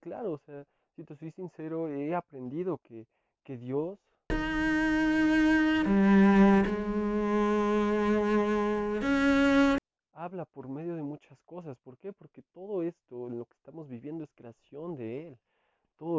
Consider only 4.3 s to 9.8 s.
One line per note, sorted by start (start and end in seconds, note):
4.30 5.85 D#4
5.85 6.64 G3
6.66 9.02 G#3
9.02 9.78 C#4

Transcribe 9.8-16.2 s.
habla por medio de muchas cosas. ¿Por qué? Porque todo esto, en lo que estamos viviendo, es creación de Él. Todo